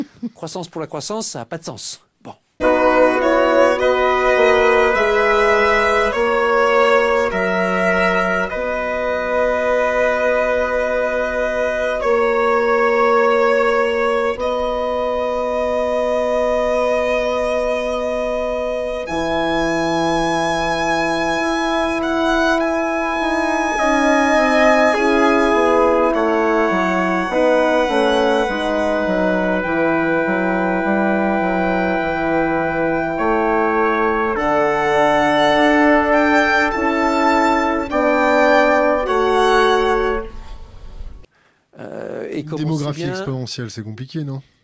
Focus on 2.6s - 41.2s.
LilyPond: <<
  \new Staff \with { instrumentName = "violin" } { \time 4/4 \tempo 4 = 51 b'8 cis''8 dis''4 e''4 cis''4 | e''4 dis''2. | cis''2 dis''2~ | dis''2 gis''2~ |
gis''8 fis''8 gis''2. | fis''2. g''4~ | g''2. fis''4~ | fis''8 g''8 a''4 g''4 fis''4 | }
  \new Staff \with { instrumentName = "trumpet" } { \time 4/4 fis'4 b'2 cis''4 | ais'4 b'2. | cis''2 b'2~ | b'1~ |
b'2 dis''4 gis'4 | cis''4 b'2.~ | b'2 cis''4 a'4~ | a'2 d''4 cis''4 | }
  \new Staff \with { instrumentName = "horn" } { \time 4/4 dis'8 e'8 fis'4 gis'4 fis'4~ | fis'1~ | fis'1~ | fis'2 e'2~ |
e'2 dis'4 e'4~ | e'4 dis'8 cis'8 dis'4 e'4~ | e'2. d'4~ | d'4 e'4 d'4 fis'4 | }
  \new Staff \with { instrumentName = "bassoon" } { \time 4/4 b4. ais8 gis4 ais4 | fis4 b2. | ais2 b2~ | b2 e2 |
e'4. dis'8 cis'8 c'8 cis'8 b8 | a8 fis8 b8 a8 gis8 fis8 e8 fis8 | g8 fis8 e4 a4 d4 | d'4 cis'4 b4 a4 | }
>>